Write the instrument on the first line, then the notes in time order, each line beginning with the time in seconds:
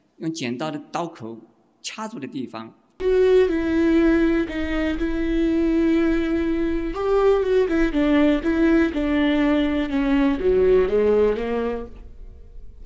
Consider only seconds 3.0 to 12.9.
viola
3.00 F#4
3.49 E4
4.48 D#4
4.98 E4
6.94 G4
7.43 F#4
7.68 E4
7.92 D4
8.43 E4
8.93 D4
9.89 C#4
10.39 F#3
10.88 G#3
11.36 A#3